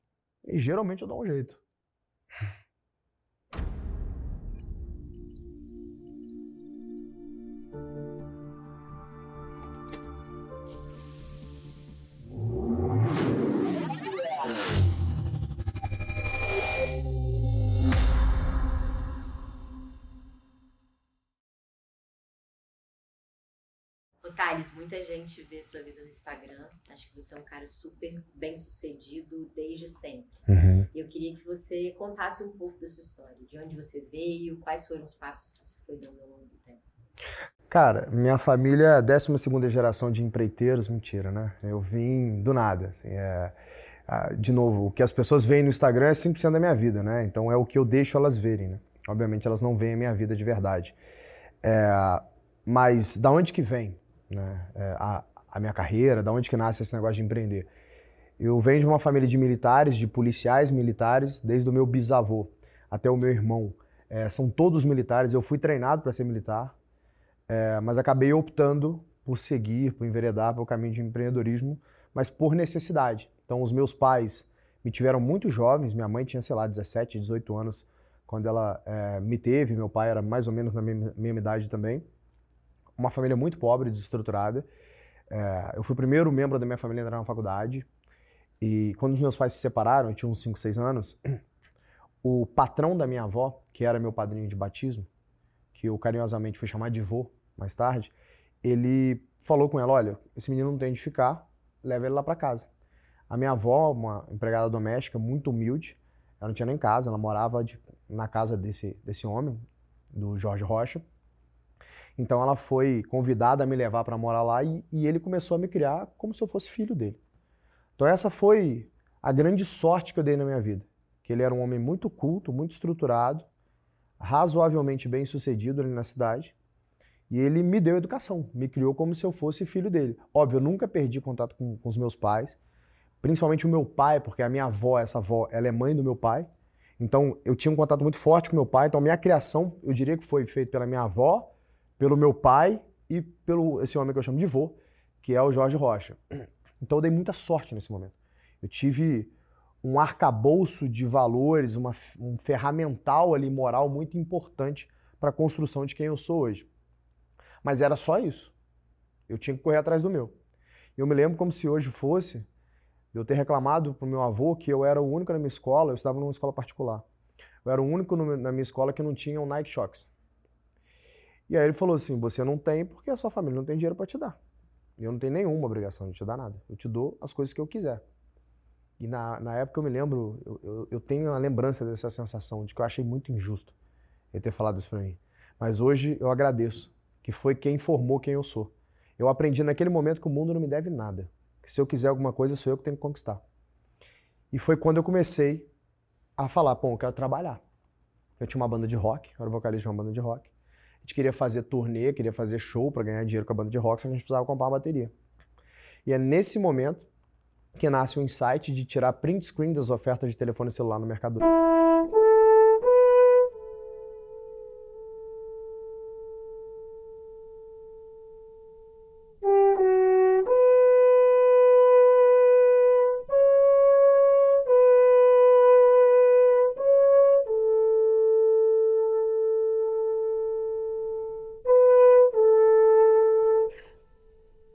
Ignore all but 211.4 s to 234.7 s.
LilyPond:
\new Staff \with { instrumentName = "horn" } { \time 4/4 \tempo 4 = 86 e'4 a'4 b'4 a'4~ | a'1~ | a'2.~ a'8 g'8 | fis'4 b'2.~ |
b'4 cis''2 b'4~ | b'2 cis''4 a'4~ | a'1~ | a'4 b'4 a'2 | }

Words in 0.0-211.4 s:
E geralmente eu dou um jeito. Thales, muita gente vê sua vida no Instagram. Acho que você é um cara super bem sucedido desde sempre. Uhum. E eu queria que você contasse um pouco da sua história. De onde você veio, quais foram os passos que você foi dando ao longo do tempo. Cara, minha família é a 12 geração de empreiteiros, mentira, né? Eu vim do nada. Assim, é, de novo, o que as pessoas veem no Instagram é 100% da minha vida, né? Então é o que eu deixo elas verem, né? Obviamente elas não veem a minha vida de verdade. É, mas da onde que vem? Né? É, a, a minha carreira, da onde que nasce esse negócio de empreender. Eu venho de uma família de militares, de policiais militares, desde o meu bisavô até o meu irmão. É, são todos militares. Eu fui treinado para ser militar, é, mas acabei optando por seguir, por enveredar pelo caminho de empreendedorismo, mas por necessidade. Então, os meus pais me tiveram muito jovens. Minha mãe tinha, sei lá, 17, 18 anos quando ela é, me teve. Meu pai era mais ou menos na mesma, mesma idade também uma família muito pobre, desestruturada. É, eu fui o primeiro membro da minha família a entrar na faculdade. E quando os meus pais se separaram, eu tinha uns 5, 6 anos, o patrão da minha avó, que era meu padrinho de batismo, que eu carinhosamente fui chamar de vô mais tarde, ele falou com ela: olha, esse menino não tem onde ficar, leva ele lá para casa. A minha avó, uma empregada doméstica muito humilde, ela não tinha nem casa, ela morava de, na casa desse, desse homem, do Jorge Rocha. Então ela foi convidada a me levar para morar lá e, e, ele começou a me criar como se eu fosse filho dele. Então essa foi a grande sorte que eu dei na minha vida. Que ele era um homem muito culto, muito estruturado, razoavelmente bem sucedido ali na cidade. E ele me deu educação, me criou como se eu fosse filho dele. Óbvio, eu nunca perdi contato com, com os meus pais, principalmente o meu pai, porque a minha avó, essa avó, ela é mãe do meu pai. Então eu tinha um contato muito forte com meu pai. Então minha criação, eu diria que foi feita pela minha avó, pelo meu pai e pelo esse homem que eu chamo de vô, que é o Jorge Rocha. Então eu dei muita sorte nesse momento. Eu tive um arcabouço de valores, uma, um ferramental ali moral muito importante para a construção de quem eu sou hoje. Mas era só isso. Eu tinha que correr atrás do meu. Eu me lembro como se hoje fosse eu ter reclamado para o meu avô que eu era o único na minha escola, eu estava numa escola particular. Eu era o único no, na minha escola que não tinha um Nike Shox. E aí ele falou assim: você não tem porque a sua família não tem dinheiro para te dar. Eu não tenho nenhuma obrigação de te dar nada. Eu te dou as coisas que eu quiser. E na, na época eu me lembro, eu, eu, eu tenho a lembrança dessa sensação de que eu achei muito injusto ele ter falado isso para mim. Mas hoje eu agradeço, que foi quem formou quem eu sou. Eu aprendi naquele momento que o mundo não me deve nada. Que se eu quiser alguma coisa, sou eu que tenho que conquistar. E foi quando eu comecei a falar, pô, eu quero trabalhar. Eu tinha uma banda de rock, eu era vocalista de uma banda de rock. A gente queria fazer turnê, queria fazer show para ganhar dinheiro com a banda de rock, só que a gente precisava comprar uma bateria. E é nesse momento que nasce o insight de tirar print screen das ofertas de telefone celular no Mercado